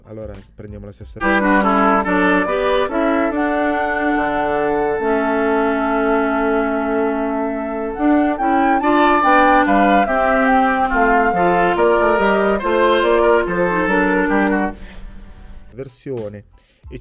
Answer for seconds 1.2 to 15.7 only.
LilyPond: <<
  \new Staff \with { instrumentName = "flute" } { \time 4/4 \tempo 4 = 142 b'4 a'4 d''2 | e''4 fis''2.~ | fis''4 e''2.~ | e''1 |
fis''4 g''4 a''4 g''4 | f''4 e''4 g''4 f''4~ | f''4 d''4 dis''4 c''4 | d''4 c''4 ais'2 | }
  \new Staff \with { instrumentName = "oboe" } { \time 4/4 g'8 fis'8 e'4 a'4 b'4 | a'1~ | a'1~ | a'1~ |
a'2 d''2 | b'4 g'2 f'4 | a'4 ais'2 c''4~ | c''8 ais'8 a'2 g'8 fis'8 | }
  \new Staff \with { instrumentName = "clarinet" } { \time 4/4 e'8 d'8 cis'4 d'4 g'4 | e'4 d'2.~ | d'4 cis'2.~ | cis'1 |
d'4 e'4 f'4 d'4~ | d'4 c'2. | f'2 g'4 f'4~ | f'4. dis'8 d'2 | }
  \new Staff \with { instrumentName = "bassoon" } { \time 4/4 g2 fis4 b4 | cis'4 d'2 d4~ | d4 a2.~ | a1 |
d'4 cis'4 d'4 b4 | g4 c'2 a4 | f4 ais8 a8 g4 a4 | ais4 f4 fis4 g4 | }
>>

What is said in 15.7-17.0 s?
versione e